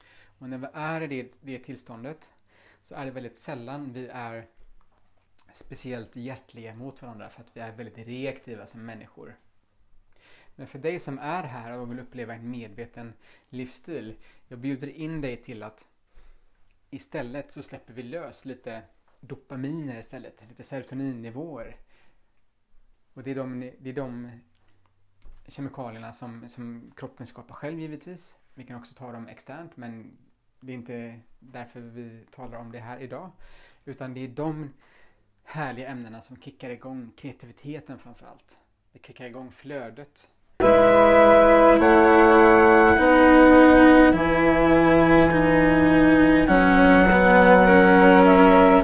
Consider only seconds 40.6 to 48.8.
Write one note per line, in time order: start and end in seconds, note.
40.60 41.79 G#3
40.60 42.96 E4
40.60 41.78 B4
40.60 41.78 E5
41.79 42.97 A3
41.79 42.96 C#5
41.79 44.13 F#5
42.96 44.12 B3
42.96 44.12 D#4
42.96 47.64 B4
44.12 46.48 E3
44.12 45.30 E4
44.12 46.46 G#5
45.30 46.47 D#4
46.46 48.83 F#3
46.46 47.06 C#4
46.46 48.22 F#5
47.11 47.68 B3
47.64 48.83 C#4
47.64 48.82 A#4
48.24 48.83 E5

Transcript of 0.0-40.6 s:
Och när vi är i det, det tillståndet så är det väldigt sällan vi är speciellt hjärtliga mot varandra för att vi är väldigt reaktiva som människor. Men för dig som är här och vill uppleva en medveten livsstil, jag bjuder in dig till att istället så släpper vi lös lite dopaminer istället, lite serotoninnivåer. Och det är de, det är de kemikalierna som, som kroppen skapar själv givetvis. Vi kan också ta dem externt men det är inte därför vi talar om det här idag. Utan det är de härliga ämnena som kickar igång kreativiteten framförallt. Det kickar igång flödet